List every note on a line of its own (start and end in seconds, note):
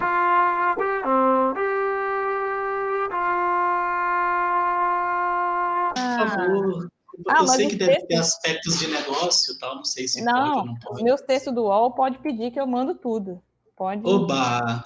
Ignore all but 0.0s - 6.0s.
0.00 0.77 F4
0.79 1.03 G4
1.03 1.55 C4
1.55 3.10 G4
3.10 5.95 F4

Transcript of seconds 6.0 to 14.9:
por favor. Ah, eu sei que deve texto... ter aspectos de negócio tal, não sei se não, pode ou não pode. Os meus textos do UOL pode pedir que eu mando tudo. Pode. Oba!